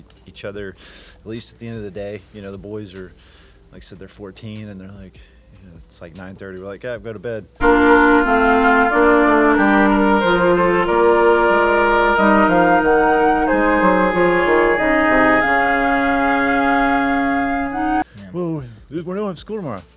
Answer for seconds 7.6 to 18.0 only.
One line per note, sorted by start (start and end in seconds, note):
7.60 8.25 A#3
7.60 8.24 D4
7.60 9.55 F4
7.60 8.24 A#4
8.24 8.90 A3
8.24 8.89 C4
8.24 8.90 F5
8.90 9.25 A#3
8.90 10.22 D4
8.90 9.53 D5
9.26 9.58 A3
9.53 10.23 G3
9.53 9.89 G4
9.53 10.19 A#4
9.90 10.55 A#4
10.19 10.88 F3
10.19 12.17 F4
10.19 10.84 C5
10.56 10.86 A4
10.86 11.49 A#3
10.86 13.47 A#4
10.86 12.16 D5
11.49 12.14 G#3
12.16 12.47 G3
12.16 14.13 D#4
12.16 12.48 D#5
12.47 12.80 F3
12.47 12.81 F5
12.82 13.47 D#3
12.82 13.47 F#5
13.47 13.81 G#3
13.47 18.02 G#4
13.47 14.12 C5
13.81 14.13 F#3
14.12 14.45 F3
14.12 14.76 F4
14.12 14.77 C#5
14.45 14.77 D#3
14.76 15.08 C#3
14.76 15.42 D#4
14.76 15.41 D#5
15.08 15.40 C3
15.41 18.02 C#3
15.41 17.70 C#4
15.41 17.69 F5
17.71 18.02 D#4
17.71 18.02 F#5